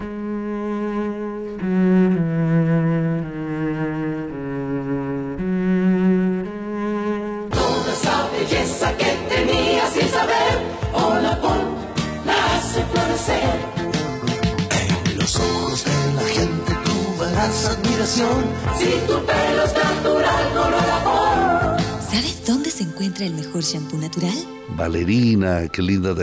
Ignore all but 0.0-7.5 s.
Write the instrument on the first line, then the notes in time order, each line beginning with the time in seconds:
cello
0.00 G#3
1.61 F#3
2.15 E3
3.22 D#3
4.30 C#3
5.37 F#3
6.44 G#3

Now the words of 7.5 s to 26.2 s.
toda esa belleza que tenía sin saber. Hola, pon, la hace florecer. En los ojos de la gente tú verás admiración. Si tu pelo es natural, color amor. ¿Sabes dónde se encuentra el mejor shampoo natural? Valerina, qué linda te